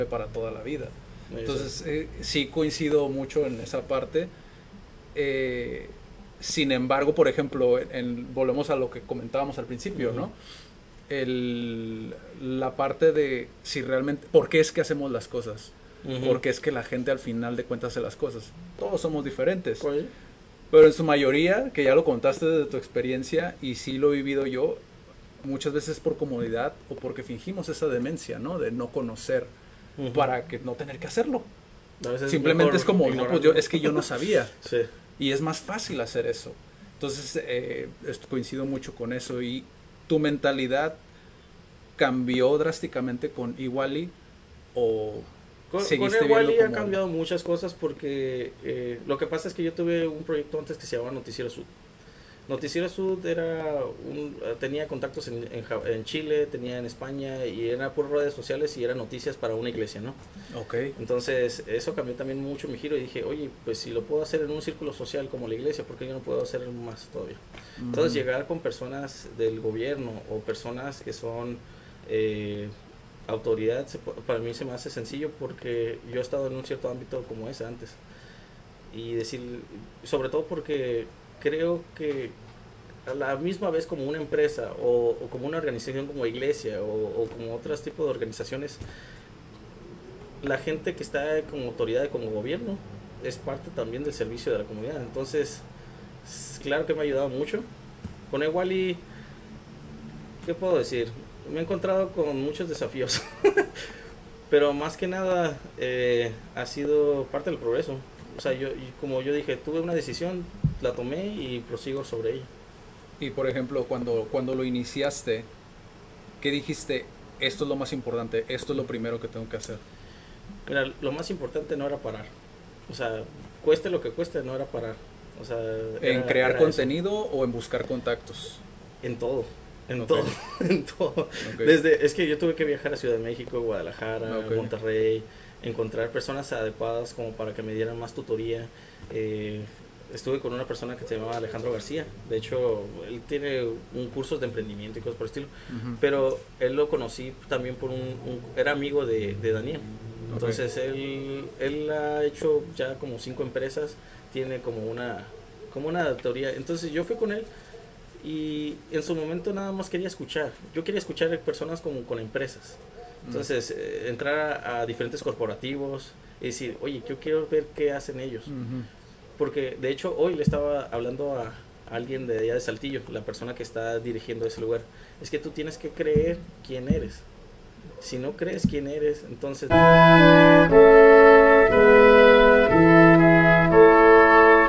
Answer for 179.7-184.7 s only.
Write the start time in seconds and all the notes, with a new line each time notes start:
179.70 E3 E4 B4 G#5
180.18 D4
180.67 A3 C#4 A4 E5
181.69 G#3 B3 B4
182.69 E3 E4 A4
183.18 G#4
183.70 A3 A4 C#5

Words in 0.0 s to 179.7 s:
para toda la vida. Entonces, eh, sí coincido mucho en esa parte. Eh, sin embargo, por ejemplo, en, volvemos a lo que comentábamos al principio, ¿no? el, la parte de si realmente, ¿por qué es que hacemos las cosas? Porque es que la gente al final de cuentas hace las cosas. Todos somos diferentes. Pero en su mayoría, que ya lo contaste de tu experiencia y sí lo he vivido yo, muchas veces por comodidad o porque fingimos esa demencia, ¿no? De no conocer para que no tener que hacerlo. Simplemente es como, no, pues yo, es que yo no sabía. Y es más fácil hacer eso. Entonces, eh, coincido mucho con eso y ¿Tu mentalidad cambió drásticamente con Iwali o con, con Iwali ha cambiado muchas cosas porque eh, lo que pasa es que yo tuve un proyecto antes que se llamaba Noticiero Sud. Noticiero Sud era un, tenía contactos en, en, Chile, tenía en España y era por redes sociales y era noticias para una iglesia, ¿no? Ok. Entonces eso cambió también mucho mi giro y dije, oye, pues si lo puedo hacer en un círculo social como la iglesia, ¿por qué yo no puedo hacer más todavía? Entonces llegar con personas del gobierno o personas que son eh, autoridad, para mí se me hace sencillo porque yo he estado en un cierto ámbito como ese antes. Y decir, sobre todo porque creo que a la misma vez como una empresa o, como una organización como iglesia o, como otros tipos de organizaciones, la gente que está como autoridad y como gobierno es parte también del servicio de la comunidad. Entonces, claro que me ha ayudado mucho. Con Ewali, ¿qué puedo decir? Me he encontrado con muchos desafíos. Pero más que nada eh, ha sido parte del progreso. O sea, yo, como yo dije, tuve una decisión, la tomé y prosigo sobre ella. Y por ejemplo, cuando, cuando lo iniciaste, ¿qué dijiste? Esto es lo más importante, esto es lo primero que tengo que hacer. Mira, lo más importante no era parar. O sea, cueste lo que cueste, no era parar. O sea, ¿En crear contenido o en buscar contactos? En todo. En todo, en todo. Desde, es que yo tuve que viajar a Ciudad de México, Guadalajara, Monterrey, encontrar personas adecuadas como para que me dieran más tutoría. Eh, estuve con una persona que se llamaba Alejandro García. De hecho, él tiene un cursos de emprendimiento y cosas por el estilo. Pero él lo conocí también por un... era amigo de, Daniel. Entonces, él, él ha hecho ya como cinco empresas. Tiene como una, como una teoría. Entonces, yo fui con él y en su momento nada más quería escuchar. Yo quería escuchar personas como con empresas. Entonces, eh, entrar a, diferentes corporativos y decir, oye, yo quiero ver qué hacen ellos. Porque de hecho hoy le estaba hablando a alguien de allá de Saltillo, la persona que está dirigiendo ese lugar. Es que tú tienes que creer quién eres. Si no crees quién eres, entonces